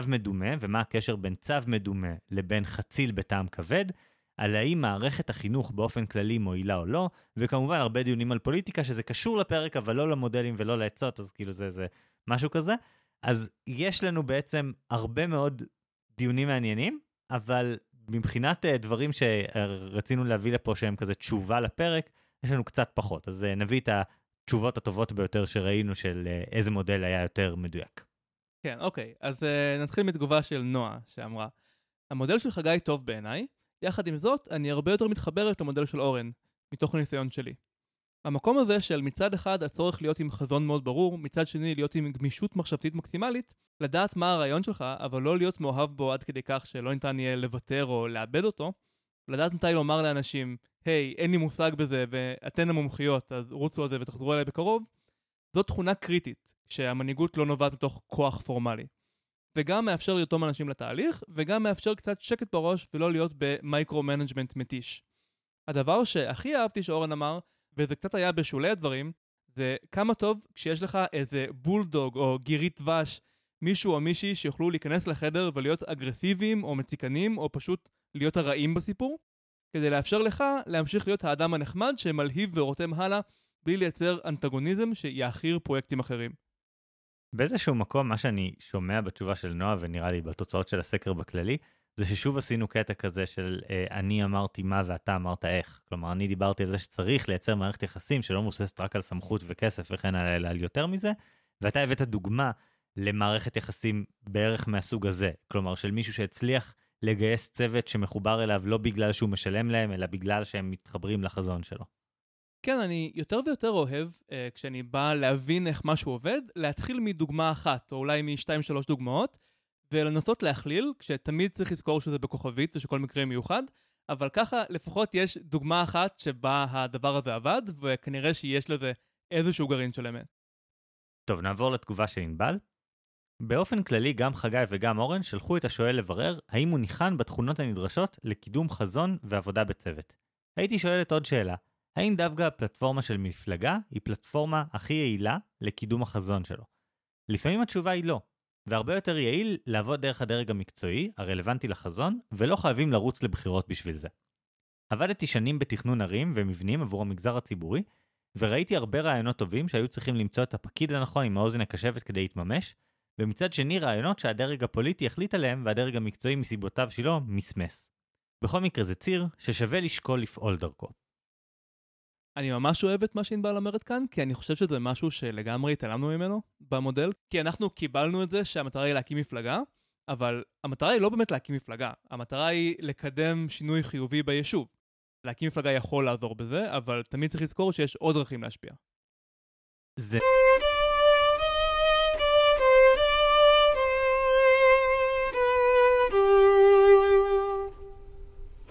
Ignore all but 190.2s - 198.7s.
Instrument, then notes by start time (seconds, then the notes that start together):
violin
190.20 C5
190.60 D5
191.38 D#5
192.18 D5
192.58 C5
192.96 D5
193.74 C5
195.33 B4
196.10 G4